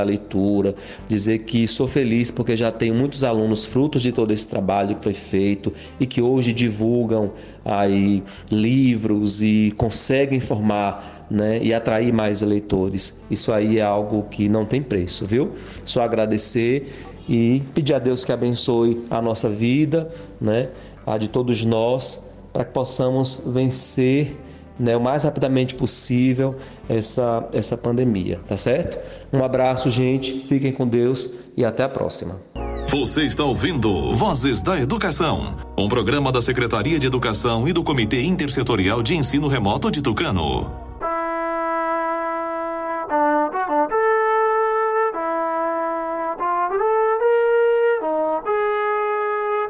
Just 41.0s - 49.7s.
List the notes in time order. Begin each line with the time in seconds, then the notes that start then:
41.01 E4
43.10 D4
43.52 F#4
43.68 D4
43.90 A4
45.13 E4
46.39 F4
46.70 G4
46.78 A4
47.20 A#4
48.00 D#4
48.45 G#4